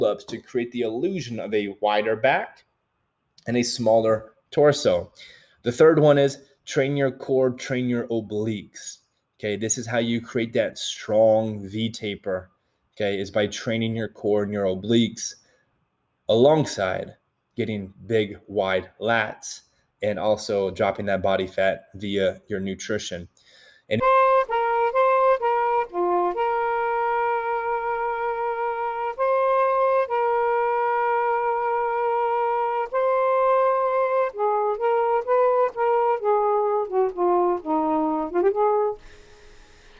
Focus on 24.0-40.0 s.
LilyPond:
\new Staff \with { instrumentName = "saxophone" } { \time 4/4 \tempo 4 = 128 c''4 ais'4 c''4 ais'4 | f'4 ais'2.~ | ais'2. c''4~ | c''4 ais'2.~ |
ais'2. c''4~ | c''2 gis'4 ais'4 | b'4 ais'4 gis'4. fis'8 | f'4 dis'4. f'16 g'16 gis'4 | }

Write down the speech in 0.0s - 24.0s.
ups to create the illusion of a wider back and a smaller torso. The third one is train your core, train your obliques. Okay, this is how you create that strong V taper. Okay, is by training your core and your obliques alongside getting big, wide lats and also dropping that body fat via your nutrition. And